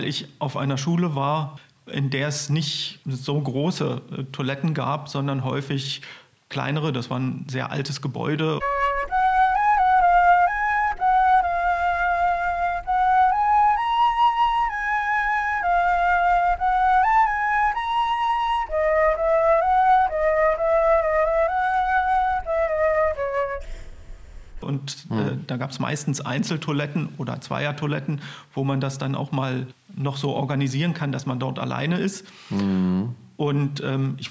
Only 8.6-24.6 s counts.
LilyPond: \new Staff \with { instrumentName = "flute" } { \time 4/4 \tempo 4 = 128 cis''4 fis''4 gis''8 fis''8 f''4 | gis''4 fis''4 f''2~ | f''4 fis''4 gis''4 ais''4~ | ais''4 gis''2 f''4~ |
f''4 fis''4 a''8 gis''4 ais''8~ | ais''4. dis''4 e''4 fis''8~ | fis''8 dis''4 e''4 dis''8 e''8 fis''8~ | fis''4. e''8 dis''4 cis''4 | }